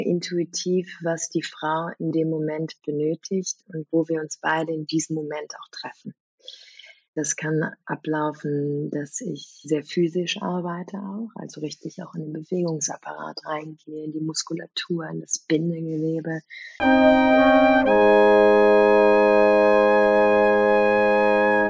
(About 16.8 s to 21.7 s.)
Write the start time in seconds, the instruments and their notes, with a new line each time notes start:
16.80 tuba C4, trombone D#4, horn D#5, trumpet G5
17.34 trombone C#4
17.83 tuba G#3, trombone D#4, horn C5, trumpet G#5